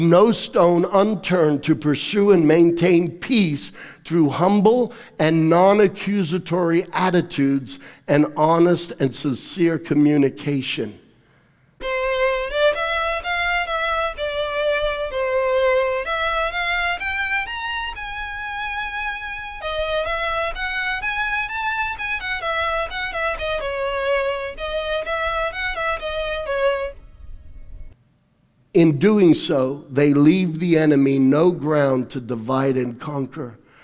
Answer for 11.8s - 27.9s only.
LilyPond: \new Staff \with { instrumentName = "violin" } { \time 4/4 \tempo 4 = 127 c''4. d''8 e''4 f''4 | e''4 d''2 c''4~ | c''4 e''4 f''4 g''4 | ais''4 gis''2.~ |
gis''8 dis''4 e''4 fis''4 gis''8~ | gis''8 a''4 gis''8 fis''8 e''4 fis''8 | e''8 dis''8 cis''2 dis''4 | e''4 fis''8 e''8 dis''4 cis''4 | }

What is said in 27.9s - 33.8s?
In doing so, they leave the enemy no ground to divide and conquer.